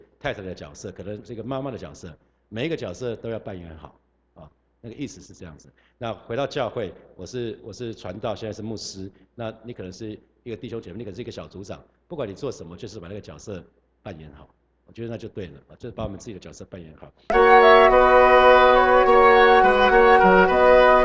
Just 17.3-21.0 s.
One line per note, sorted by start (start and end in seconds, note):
17.30 17.89 A#3
17.30 21.05 F#4
17.30 17.90 C#5
17.30 17.60 F#5
17.61 17.89 E5
17.89 19.04 B3
17.89 19.06 B4
17.89 18.74 D#5
18.74 19.32 C#5
19.05 19.62 A#3
19.05 19.63 C#5
19.33 20.49 F#5
19.62 19.90 G#3
19.62 19.92 B4
19.90 20.18 A#3
19.90 20.19 C#5
20.19 20.48 F#3
20.19 20.47 A#4
20.47 21.05 B3
20.47 21.04 B4
20.47 21.05 D#5